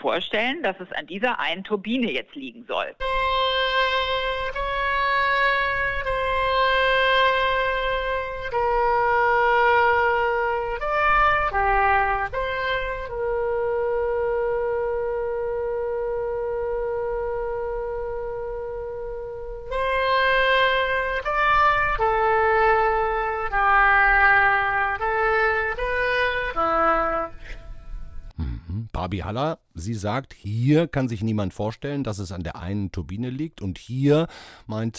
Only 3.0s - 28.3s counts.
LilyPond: \new Staff \with { instrumentName = "oboe" } { \time 4/4 \tempo 4 = 79 c''2 cis''2 | c''2.~ c''16 ais'8.~ | ais'2~ ais'16 d''4 g'8.~ | g'16 c''4 ais'2~ ais'8.~ |
ais'1~ | ais'2 c''2 | d''4 a'2 g'4~ | g'4 a'4 b'4 e'4 | }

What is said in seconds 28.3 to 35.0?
Mhm. Barbie Haller, sie sagt, hier kann sich niemand vorstellen, dass es an der einen Turbine liegt. Und hier meint